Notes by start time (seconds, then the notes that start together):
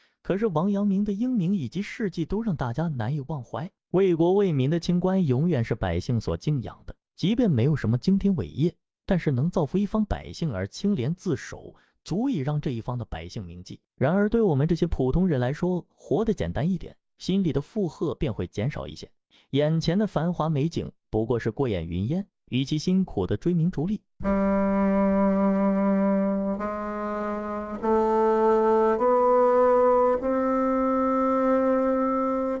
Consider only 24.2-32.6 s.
24.23 G3
26.57 G#3
27.82 A3
28.97 B3
30.20 C4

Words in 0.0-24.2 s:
可是王阳明的英明以及事迹都让大家难以忘怀。为国为民的清官永远是百姓所敬仰的，即便没有什么惊天伟业，但是能造福一方百姓而清廉自守，足以让这一方的百姓铭记。然而，对我们这些普通人来说，活得简单一点，心里的负荷便会减少一些。眼前的繁华美景不过是过眼云烟，与其辛苦的追名逐利，